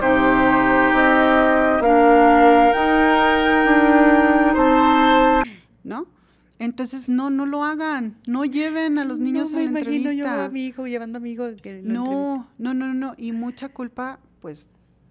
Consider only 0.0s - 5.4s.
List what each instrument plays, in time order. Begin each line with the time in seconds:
0.00 bassoon C3, clarinet D#4, oboe G4, flute C5
0.92 bassoon C4, flute D#5
1.80 bassoon A#3, clarinet D4, oboe A#4, flute F5
2.72 clarinet D#4, bassoon D#4, flute G5
3.65 bassoon D4
4.53 bassoon C4, oboe C5, flute A5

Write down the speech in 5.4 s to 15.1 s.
¿no? Entonces, no, no lo hagan, no lleven a los niños no a me la imagino entrevista. yo a mi hijo llevando a mi hijo que lo. No, no, no, no, y mucha culpa, pues,